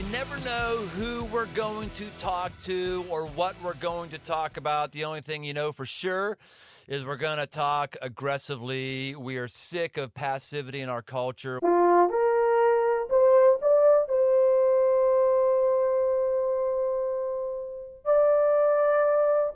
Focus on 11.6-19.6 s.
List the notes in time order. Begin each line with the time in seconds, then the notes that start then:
11.62 F4
12.09 A#4
13.09 C5
13.61 D5
14.08 C5
18.04 D5